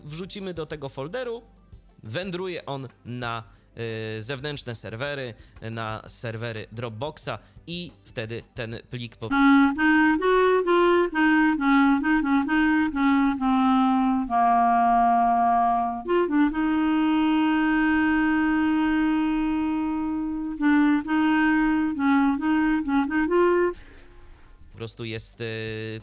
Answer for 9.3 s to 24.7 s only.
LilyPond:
\new Staff \with { instrumentName = "clarinet" } { \time 4/4 \tempo 4 = 133 cis'4 dis'4 fis'4 f'4 | dis'4 cis'4 dis'8 cis'8 dis'4 | cis'4 c'2 ais4~ | ais2. f'8 d'8 |
dis'1~ | dis'1~ | dis'4 d'4 dis'2 | cis'4 dis'4 cis'8 dis'8 f'4 | }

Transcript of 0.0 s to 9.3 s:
wrzucimy do tego folderu, wędruje on na zewnętrzne serwery, na serwery Dropboxa i wtedy ten plik po